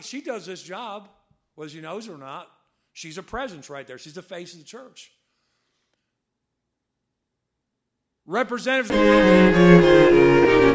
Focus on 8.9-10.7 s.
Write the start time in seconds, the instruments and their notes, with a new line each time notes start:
8.90 cello G#3, viola D#4, violin G#4 C5
9.22 cello F#3
9.52 cello F3, viola F4, violin C#5
9.81 cello D#3, violin C5
10.11 cello C#3, violin A#4
10.44 cello A#2, viola D#4, violin G4
10.59 viola C#4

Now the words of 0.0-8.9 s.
She does this job, whether she knows it or not. She's a presence right there. She's the face of the church. Representatives,